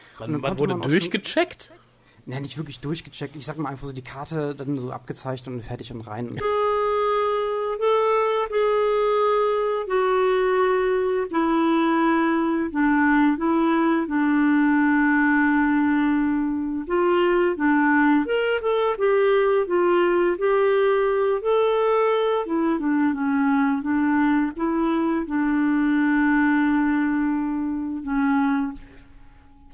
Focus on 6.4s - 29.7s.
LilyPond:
\new Staff \with { instrumentName = "clarinet" } { \time 4/4 \tempo 4 = 86 gis'2 a'4 gis'4~ | gis'4 fis'2 e'4~ | e'4 d'4 e'4 d'4~ | d'2. f'4 |
d'4 ais'8 a'8 g'4 f'4 | g'4. a'4. e'8 d'8 | cis'4 d'4 e'4 d'4~ | d'2. cis'4 | }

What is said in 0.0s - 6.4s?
und man, dann man wurde schon- durchgecheckt. Ne, nicht wirklich durchgecheckt. Ich sag mal einfach so die Karte dann so abgezeichnet und fertig und rein und